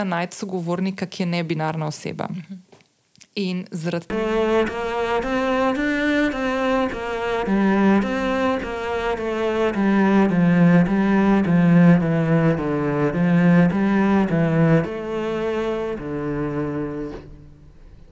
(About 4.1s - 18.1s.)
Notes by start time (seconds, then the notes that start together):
4.10 A3
4.68 A#3
5.23 C4
5.75 D4
6.32 C4
6.92 A#3
7.46 G3
8.02 C4
8.63 A#3
9.17 A3
9.74 G3
10.29 F3
10.87 G3
11.46 F3
12.01 E3
12.58 D3
13.13 F3
13.71 G3
14.29 E3
14.84 A3
15.98 D3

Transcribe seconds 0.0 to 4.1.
najti sogovornika, ki je ne-binarna oseba. In zaradi